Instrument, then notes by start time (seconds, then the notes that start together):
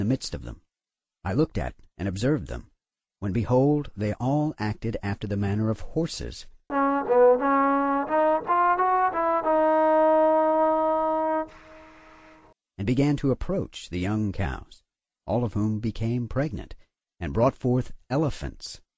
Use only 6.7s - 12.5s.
trombone
6.70 C#4
7.07 B3
7.38 C#4
8.07 D#4
8.48 F4
8.77 F#4
9.12 E4
9.43 D#4